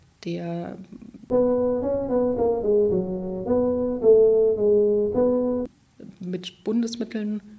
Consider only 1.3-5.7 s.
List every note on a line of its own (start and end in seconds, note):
1.30 1.82 B3
1.82 2.09 C#4
2.09 2.36 B3
2.37 2.62 A#3
2.62 2.90 G#3
2.90 3.45 F#3
3.45 4.00 B3
4.01 4.56 A3
4.56 5.11 G#3
5.14 5.66 B3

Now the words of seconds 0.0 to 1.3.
der